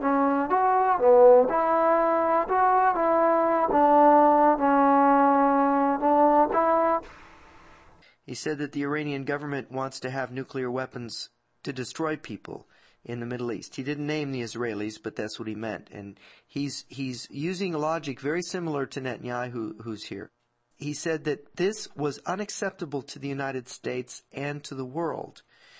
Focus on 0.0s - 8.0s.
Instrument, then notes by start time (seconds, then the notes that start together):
trombone
0.00 C#4
0.49 F#4
0.98 B3
1.49 E4
2.48 F#4
2.95 E4
3.71 D4
4.57 C#4
6.00 D4
6.52 E4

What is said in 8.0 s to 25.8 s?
He said that the Iranian government wants to have nuclear weapons to destroy people in the Middle East. He didn't name the Israelis, but that's what he meant. And he's, he's using a logic very similar to Netanyahu who's here. He said that this was unacceptable to the United States and to the world.